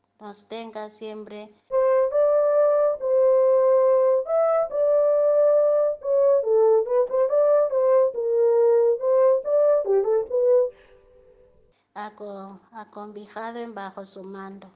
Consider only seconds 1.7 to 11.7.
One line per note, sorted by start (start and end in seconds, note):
1.70 2.11 C5
2.11 2.97 D5
3.00 4.25 C5
4.25 4.68 E5
4.70 5.99 D5
6.01 6.43 C#5
6.43 6.85 A4
6.85 7.07 B4
7.09 7.29 C5
7.29 7.70 D5
7.70 8.13 C5
8.14 8.99 A#4
8.99 9.42 C5
9.44 9.85 D5
9.85 10.04 G4
10.04 10.25 A4
10.29 10.72 B4